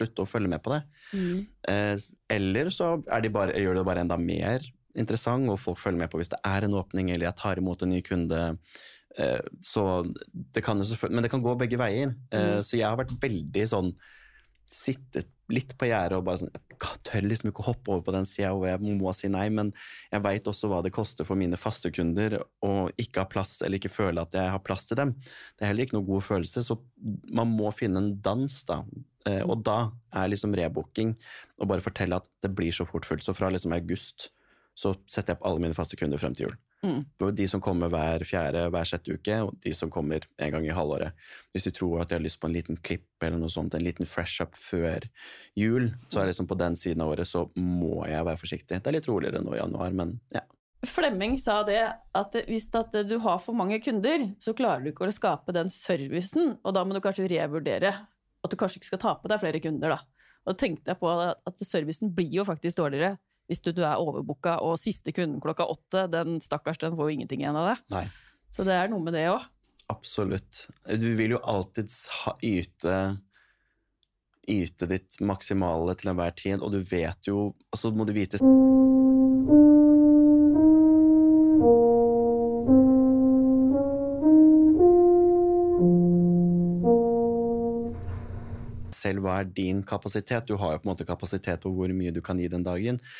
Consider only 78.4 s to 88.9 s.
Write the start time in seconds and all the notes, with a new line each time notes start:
78.40 C4
79.48 D4
80.54 D#4
81.60 A#3
82.67 C4
83.70 C#4
84.21 D#4
84.78 F4
85.78 F3
86.83 A#3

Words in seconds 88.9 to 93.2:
selv hva er din kapasitet. Du har jo på en måte kapasitet på hvor mye du kan gi den dagen.